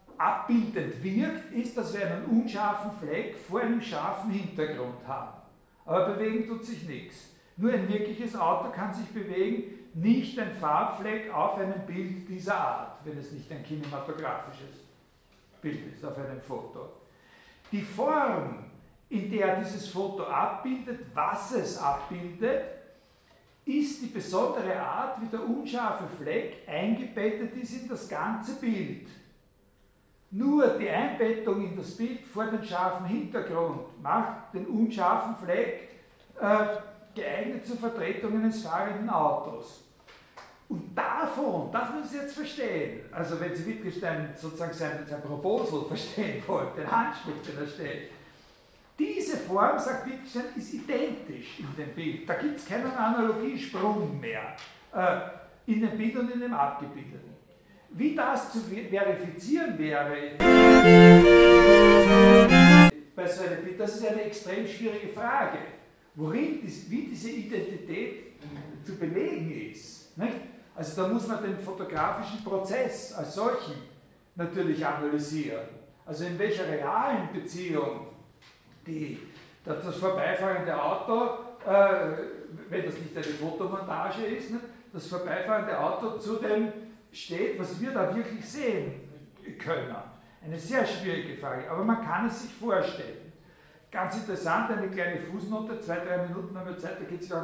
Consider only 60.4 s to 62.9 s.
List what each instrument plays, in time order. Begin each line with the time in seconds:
60.40 cello A3, viola C4, violin F4 F5
60.82 cello F3, viola F4, violin A4
61.20 cello A#3, violin A#4 D5
61.65 cello G#3
62.03 cello G3, violin D#5
62.10 viola A#3
62.48 cello F3, viola C4, violin F5 G#5
62.68 viola D4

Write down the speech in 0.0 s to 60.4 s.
abbildend wirkt, ist, dass wir einen unscharfen Fleck vor einem scharfen Hintergrund haben. Aber bewegen tut sich nichts. Nur ein wirkliches Auto kann sich bewegen, nicht ein Farbfleck auf einem Bild dieser Art, wenn es nicht ein kinematografisches Bild ist, auf einem Foto. Die Form, in der dieses Foto abbildet, was es abbildet, ist die besondere Art, wie der unscharfe Fleck eingebettet ist in das ganze Bild. Nur die Einbettung in das Bild vor den scharfen Hintergrund macht den unscharfen Fleck äh, geeignet zur Vertretung eines fahrenden Autos. Und davon, das müssen Sie jetzt verstehen, also wenn Sie Wittgenstein sozusagen sein, sein Proposal verstehen wollen, den Handschrift, den er stellt, diese Form, sagt Wittgenstein, ist identisch in dem Bild. Da gibt es keinen Analogiesprung mehr äh, in dem Bild und in dem Abgebildeten. Wie das zu verifizieren wäre